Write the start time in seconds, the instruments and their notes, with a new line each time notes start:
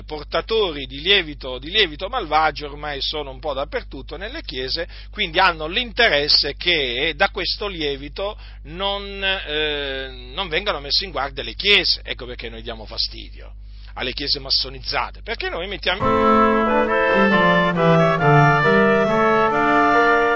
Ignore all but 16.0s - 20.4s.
16.00 double bass A3, trombone C4, oboe E4, clarinet A4
16.66 trombone D4, clarinet B4
16.85 trombone E4, oboe A4, clarinet C5
17.11 double bass G3
17.30 double bass F3, trombone F4, clarinet D5
17.75 double bass E3, trombone G4, oboe B4, clarinet E5
17.99 oboe C#5
18.17 double bass D3, trombone A4, oboe D5, clarinet F5
18.63 double bass G3, trombone A#4, clarinet E5
19.05 double bass A3, trombone A4, oboe C#5
19.49 double bass D4, oboe D5, clarinet F5
19.93 trombone A#4